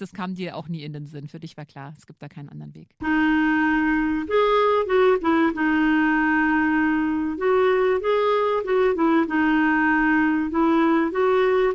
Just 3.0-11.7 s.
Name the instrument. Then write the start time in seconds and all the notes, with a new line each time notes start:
clarinet
3.01 D#4
4.27 G#4
4.86 F#4
5.21 E4
5.53 D#4
7.38 F#4
8.00 G#4
8.64 F#4
8.94 E4
9.26 D#4
10.50 E4
11.11 F#4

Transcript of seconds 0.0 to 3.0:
Das kam dir auch nie in den Sinn. Für dich war klar, es gibt da keinen anderen Weg.